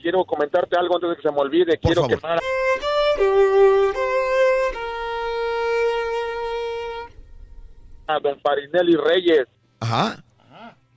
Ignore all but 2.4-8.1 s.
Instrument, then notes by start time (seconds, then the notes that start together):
violin
2.40 C5
2.81 D5
3.18 G4
3.94 C5
4.73 A#4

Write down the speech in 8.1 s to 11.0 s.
a don Farinelli Reyes. Ajá.